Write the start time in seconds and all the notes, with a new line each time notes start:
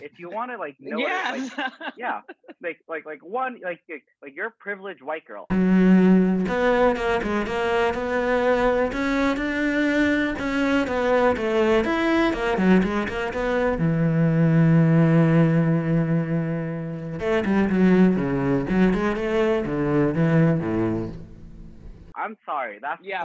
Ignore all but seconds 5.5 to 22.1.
5.50 F#3
6.48 B3
6.96 A#3
7.22 G#3
7.46 A#3
7.93 B3
8.92 C#4
9.37 D4
10.38 C#4
10.87 B3
11.37 A3
11.84 E4
12.33 A#3
12.57 F#3
12.83 G#3
13.08 A#3
13.33 B3
13.78 E3
17.19 A3
17.45 G3
17.69 F#3
18.16 C#3
18.69 F#3
18.93 G#3
19.16 A3
19.65 D3
20.14 E3
20.60 A2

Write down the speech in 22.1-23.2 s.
I'm sorry. That's Yeah.